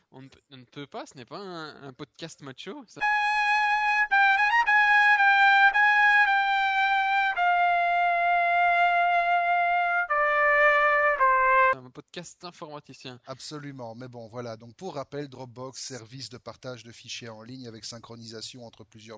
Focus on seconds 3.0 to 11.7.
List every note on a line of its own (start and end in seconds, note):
3.00 4.08 G#5
4.10 4.37 G5
4.37 4.50 G#5
4.50 4.64 A#5
4.66 5.17 G#5
5.17 5.72 G5
5.73 6.26 G#5
6.26 7.35 G5
7.36 10.08 F5
10.08 11.17 D5
11.19 11.73 C5